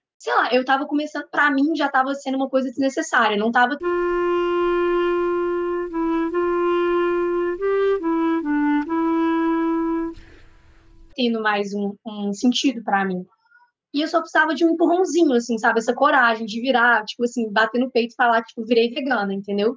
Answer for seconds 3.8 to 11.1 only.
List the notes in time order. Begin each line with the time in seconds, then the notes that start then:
3.80 F4
5.89 E4
6.30 F4
7.58 G4
7.99 E4
8.41 D4
8.86 E4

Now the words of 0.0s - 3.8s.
sei lá, eu tava começando, para mim já tava sendo uma coisa desnecessária, não tava